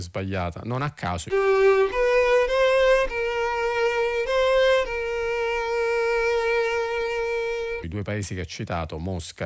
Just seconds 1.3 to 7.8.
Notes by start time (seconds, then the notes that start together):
1.30 G4
1.91 B4
2.47 C5
3.08 A#4
4.26 C5
4.85 A#4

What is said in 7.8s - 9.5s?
i due paesi che ha citato, Mosca